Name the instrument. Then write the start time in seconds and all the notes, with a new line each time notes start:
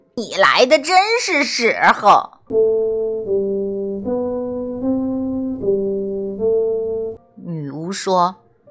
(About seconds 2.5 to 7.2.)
tuba
2.50 A3
3.25 G3
4.05 B3
4.81 C4
5.61 G3
6.38 A3